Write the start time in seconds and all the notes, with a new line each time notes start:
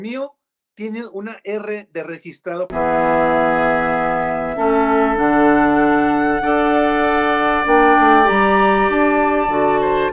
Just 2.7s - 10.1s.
2.70 E3 B3 G#4 E5
4.56 A3 C#4 A4
5.15 D3 D4 F#5
6.41 D4 A4 D5
7.65 A#3 D4 G5
7.99 A3
8.23 G4 A#5
8.29 G3
8.88 D4 A5
9.47 D3 F#4
9.81 C5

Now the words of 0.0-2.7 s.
mío tiene una R de registrado